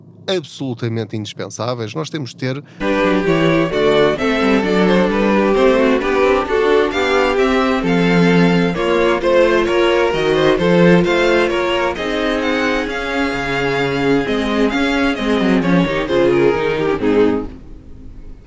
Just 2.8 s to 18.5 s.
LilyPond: <<
  \new Staff \with { instrumentName = "violin" } { \time 4/4 \tempo 4 = 131 b'4 cis''4 d''4 e''4 | d''8 c''8 b'4 c''4 b'4 | a'4 f''4 e''4 f''4~ | f''4 cis''4 c''4 cis''4 |
dis''4 c''4 f''4 cis''4 | dis''4 fis''4 f''2~ | f''4 dis''4 f''4 dis''4 | cis''4 c''8 ais'4. gis'4 | }
  \new Staff \with { instrumentName = "violin" } { \time 4/4 g'2 fis'4 a'4~ | a'4. g'4 fis'8 g'4 | fis'4 g'2 a'4~ | a'4 f'4 c''4 ais'4~ |
ais'8 c''8 a'4 c''4 ais'4 | gis'1~ | gis'1~ | gis'8 g'8 gis'4. g'8 dis'4 | }
  \new Staff \with { instrumentName = "viola" } { \time 4/4 d'4 e'4 a4 c'4 | d'2 c'4 d'4~ | d'2 c'2~ | c'4 ais4 f'2 |
fis'4 f'2. | dis'2 cis'2~ | cis'4 c'4 cis'4 c'4 | cis'8 dis'8 f'4 dis'8. cis'16 c'4 | }
  \new Staff \with { instrumentName = "cello" } { \time 4/4 g8 fis8 e4 d4 a8 g8 | fis4 g4 a4 b8 c'8 | d'4 b4 c'4 f4~ | f4 ais4 a4 ais4 |
dis4 f4 a4 ais4 | c'2 cis'4 cis4~ | cis4 gis4 cis'4 gis8 fis8 | f8 dis8 cis4 dis4 gis,4 | }
>>